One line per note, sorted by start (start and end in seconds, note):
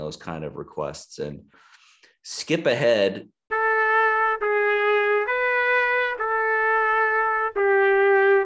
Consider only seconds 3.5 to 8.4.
3.50 4.40 A4
4.41 5.26 G#4
5.26 6.16 B4
6.19 7.53 A4
7.55 8.45 G4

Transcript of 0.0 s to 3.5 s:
those kind of requests and skip ahead,